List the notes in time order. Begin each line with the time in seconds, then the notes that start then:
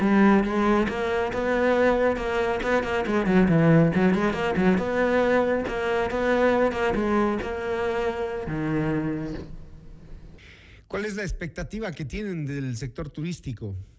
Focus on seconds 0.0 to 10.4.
0.00 G3
0.43 G#3
0.88 A#3
1.32 B3
2.16 A#3
2.62 B3
2.83 A#3
3.06 G#3
3.25 F#3
3.48 E3
3.94 F#3
4.14 G#3
4.33 A#3
4.56 F#3
4.77 B3
5.67 A#3
6.10 B3
6.72 A#3
6.94 G#3
7.42 A#3
8.47 D#3